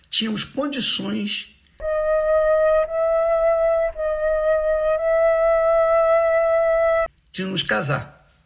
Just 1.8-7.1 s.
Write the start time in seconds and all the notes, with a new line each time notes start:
1.80 D#5
2.86 E5
3.94 D#5
4.97 E5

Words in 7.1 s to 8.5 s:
de nos casar.